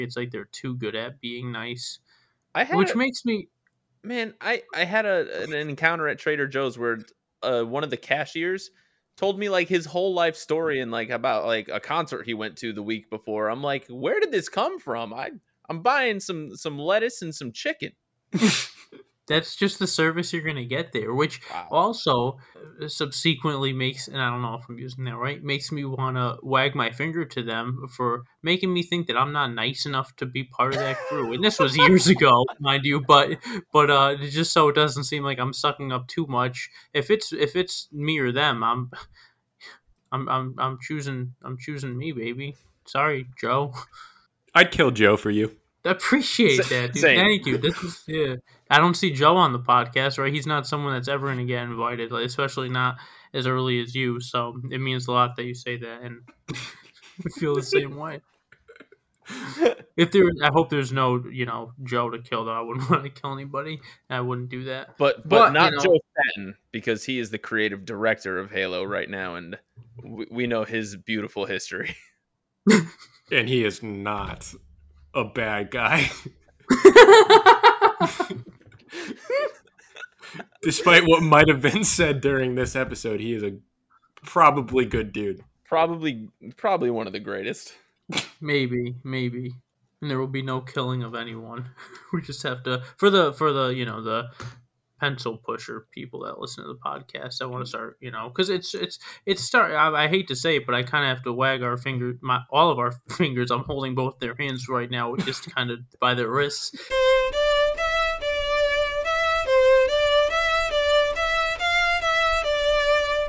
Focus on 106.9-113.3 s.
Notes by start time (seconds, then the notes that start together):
106.90 C5
107.32 D5
107.77 E5
108.21 D5
109.04 E5
109.46 C5
109.88 D5
110.30 E5
110.70 D5
111.15 E5
111.59 F5
112.01 E5
112.43 D5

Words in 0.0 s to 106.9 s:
It's like they're too good at being nice, I had which makes me Man, I I had a an encounter at Trader Joe's where uh, one of the cashiers told me like his whole life story and like about like a concert he went to the week before. I'm like, where did this come from? I I'm buying some some lettuce and some chicken. That's just the service you're gonna get there, which Wow. also uh, subsequently makes, and I don't know if I'm using that right, makes me want to wag my finger to them for making me think that I'm not nice enough to be part of that crew. And this was years ago, mind you, but but uh, just so it doesn't seem like I'm sucking up too much. If it's if it's me or them, I'm I'm I'm, I'm choosing I'm choosing me, baby. Sorry, Joe. I'd kill Joe for you. I appreciate that, dude. same. Thank you. This is yeah. I don't see Joe on the podcast, right? He's not someone that's ever going to get invited, like, especially not as early as you. So it means a lot that you say that, and I feel the same way. If there, I hope there's no, you know, Joe to kill. Though I wouldn't want to kill anybody. I wouldn't do that. But but, But, not you know- Joe Staten because he is the creative director of Halo right now, and we, we know his beautiful history. And he is not a bad guy. Despite what might have been said during this episode, he is a probably good dude. Probably probably one of the greatest. maybe, maybe, and there will be no killing of anyone. We just have to for the for the you know the pencil pusher people that listen to the podcast. I want to start you know because it's it's it's start. I, I hate to say it, but I kind of have to wag our finger, my all of our fingers. I'm holding both their hands right now, just kind of by their wrists,